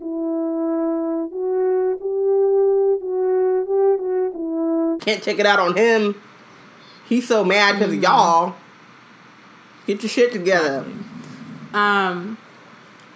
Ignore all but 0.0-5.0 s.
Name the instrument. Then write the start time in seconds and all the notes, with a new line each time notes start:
horn
0.00 E4
1.31 F#4
2.00 G4
3.00 F#4
3.65 G4
3.98 F#4
4.33 E4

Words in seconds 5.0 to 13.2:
can't take it out on him. He's so mad because Mm-hmm. y'all. Get your shit together. Um.